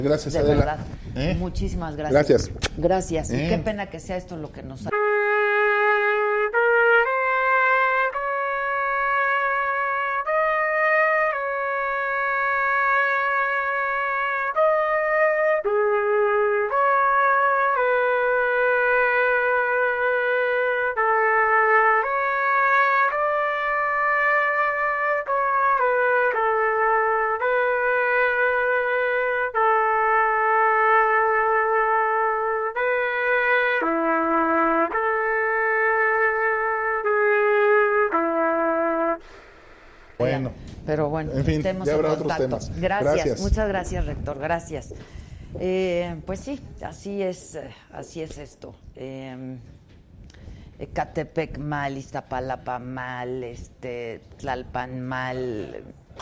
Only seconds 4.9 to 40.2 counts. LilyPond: \new Staff \with { instrumentName = "trumpet" } { \time 4/4 \tempo 4 = 56 gis'4. ais'8 c''4 cis''4~ | cis''4 dis''4 cis''2~ | cis''4 dis''4 gis'4 cis''4 | b'2. a'4 |
cis''4 d''2 cis''8 b'8 | a'4 b'2 a'4~ | a'2 b'4 e'4 | a'2 gis'4 e'4 | }